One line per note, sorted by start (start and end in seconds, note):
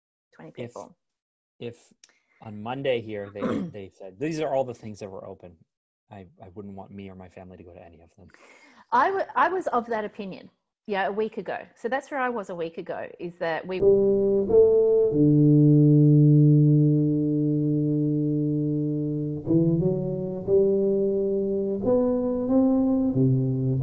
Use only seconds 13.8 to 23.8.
13.80 14.47 G3
14.48 15.12 A3
15.12 19.45 D3
19.46 19.79 E3
19.79 20.46 F#3
20.46 21.79 G3
21.84 22.48 B3
22.48 23.14 C4
23.14 23.81 C3